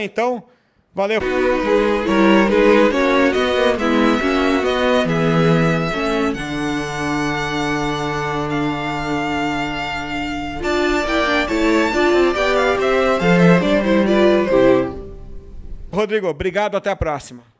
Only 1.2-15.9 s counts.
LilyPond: <<
  \new Staff \with { instrumentName = "violin" } { \time 4/4 \tempo 4 = 140 b'2 cis''4 b'4 | cis''4 dis''4 e''2 | dis''4 e''2. | fis''1~ |
fis''4 f''2.~ | f''2 a''4 g''4 | a''2 g''8 f''8 e''4 | f''8 e''8 d''8 c''8 d''4 c''4 | }
  \new Staff \with { instrumentName = "violin" } { \time 4/4 fis'4 gis'4 ais'4 gis'4 | fis'2 e'4 fis'4~ | fis'4 gis'2 a'4~ | a'1~ |
a'1~ | a'2 d''2 | cis''4 d''2 c''4~ | c''2 b'4 g'4 | }
  \new Staff \with { instrumentName = "viola" } { \time 4/4 dis'2 e'4 dis'4 | cis'4 b8 ais8 b4 cis'4 | b2. cis'4 | d'1~ |
d'1~ | d'2 f'4 e'8 d'8 | e'4 f'4 g'2 | a'4 d'8 e'8 f'4 e'4 | }
  \new Staff \with { instrumentName = "cello" } { \time 4/4 b4 gis4 g4 gis4 | ais4 b4 gis4 ais4 | b4 e2 a4 | d1~ |
d1~ | d2 d'4 ais4 | a4 d'8 c'8 b4 c'4 | f4 g2 c4 | }
>>